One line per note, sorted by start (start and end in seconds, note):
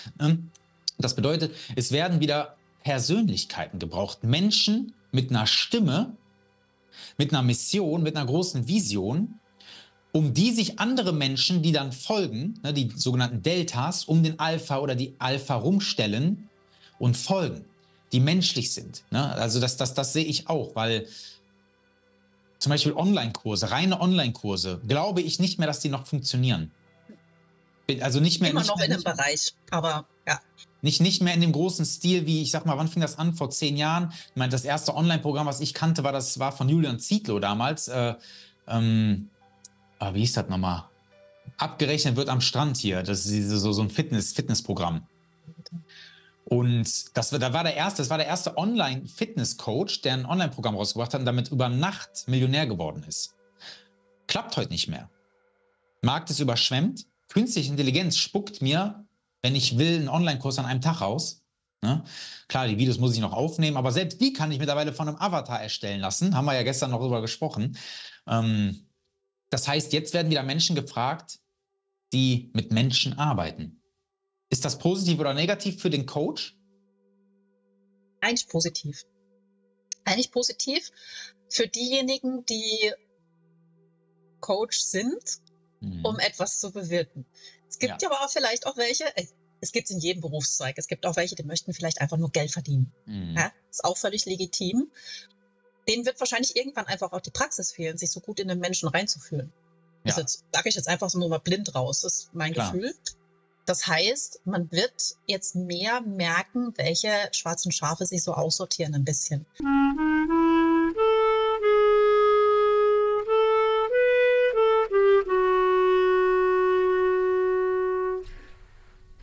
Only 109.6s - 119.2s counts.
109.60 109.93 C#4
109.93 110.26 D#4
110.26 110.92 E4
110.94 111.59 A4
111.59 113.24 G#4
113.25 113.89 A4
113.89 114.53 B4
114.53 114.86 A4
114.90 115.23 G4
115.25 118.22 F#4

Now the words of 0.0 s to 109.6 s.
ähm, das bedeutet, es werden wieder Persönlichkeiten gebraucht. Menschen mit einer Stimme, mit einer Mission, mit einer großen Vision, um die sich andere Menschen, die dann folgen, ne, die sogenannten Deltas, um den Alpha oder die Alpha rumstellen und folgen, die menschlich sind. Ne? Also das, das, das sehe ich auch, weil zum Beispiel Online-Kurse, reine Online-Kurse, glaube ich nicht mehr, dass die noch funktionieren. Also nicht mehr. Immer nicht noch mehr, in dem Bereich, aber ja. Nicht, nicht mehr in dem großen Stil, wie ich sag mal, wann fing das an? Vor zehn Jahren. Ich meine, das erste Online-Programm, was ich kannte, war das war von Julian Zietlow damals. Äh, ähm, ah, wie hieß das nochmal? Abgerechnet wird am Strand hier. Das ist so, so ein Fitness, Fitnessprogramm. Und das, da war der erste, das war der erste Online-Fitness-Coach, der ein Online-Programm rausgebracht hat und damit über Nacht Millionär geworden ist. Klappt heute nicht mehr. Markt ist überschwemmt. Künstliche Intelligenz spuckt mir, wenn ich will, einen Online-Kurs an einem Tag raus. Ne? Klar, die Videos muss ich noch aufnehmen, aber selbst die kann ich mittlerweile von einem Avatar erstellen lassen. Haben wir ja gestern noch drüber gesprochen. Ähm, das heißt, jetzt werden wieder Menschen gefragt, die mit Menschen arbeiten. Ist das positiv oder negativ für den Coach? Eigentlich positiv. Eigentlich positiv für diejenigen, die Coach sind, mhm. um etwas zu bewirken. Es gibt ja. aber auch vielleicht auch welche, äh, es gibt es in jedem Berufszweig, es gibt auch welche, die möchten vielleicht einfach nur Geld verdienen. Mhm. Ja, ist auch völlig legitim. Denen wird wahrscheinlich irgendwann einfach auch die Praxis fehlen, sich so gut in den Menschen reinzufühlen. Ja. Das sage ich jetzt einfach so nur mal blind raus, das ist mein Klar. Gefühl. Das heißt, man wird jetzt mehr merken, welche schwarzen Schafe sich so aussortieren ein bisschen.